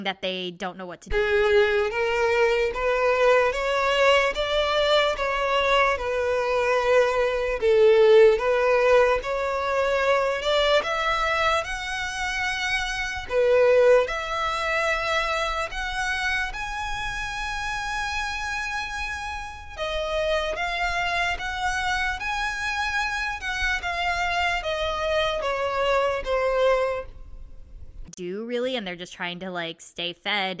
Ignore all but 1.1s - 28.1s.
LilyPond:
\new Staff \with { instrumentName = "violin" } { \time 4/4 \tempo 4 = 74 gis'4 ais'4 b'4 cis''4 | d''4 cis''4 b'2 | a'4 b'4 cis''4. d''8 | e''4 fis''2 b'4 |
e''2 fis''4 gis''4~ | gis''2. dis''4 | f''4 fis''4 gis''4. fis''8 | f''4 dis''4 cis''4 c''4 | }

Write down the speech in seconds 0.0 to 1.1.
that they don't know what to